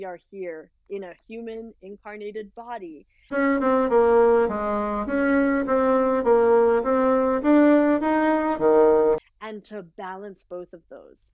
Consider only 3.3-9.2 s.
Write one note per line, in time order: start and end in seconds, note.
3.31 3.60 C#4
3.60 3.89 C4
3.89 4.48 A#3
4.48 5.06 G#3
5.06 5.65 C#4
5.66 6.24 C4
6.24 6.82 A#3
6.83 7.42 C4
7.42 8.00 D4
8.00 8.59 D#4
8.59 9.17 D#3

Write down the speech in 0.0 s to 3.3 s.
are here in a human incarnated body